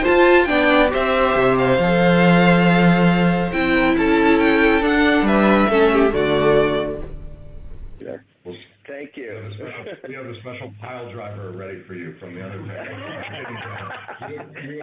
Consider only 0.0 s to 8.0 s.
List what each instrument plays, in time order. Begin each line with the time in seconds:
0.00 viola F4, violin C5 A5
0.08 cello F4
0.44 cello B3, viola D4, violin D5 G5
0.88 viola G4, violin C5 E5
0.95 cello C4
1.36 cello C3
1.58 violin F5
1.78 cello F3, viola A4
3.52 cello C4, viola E4, violin G5
3.73 violin A#4
3.97 cello C#4, violin A4 A5
4.39 violin G5
4.82 cello D4, viola D4, violin F#5
5.22 cello G3, violin B4 E5
5.69 cello A3, viola C#4, violin A4
5.92 violin G4
6.09 cello D3, viola A3, violin F#4 D5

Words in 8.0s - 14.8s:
there. We'll, Thank we, have you. special, we have a special pile driver ready for you from the other Undertaker.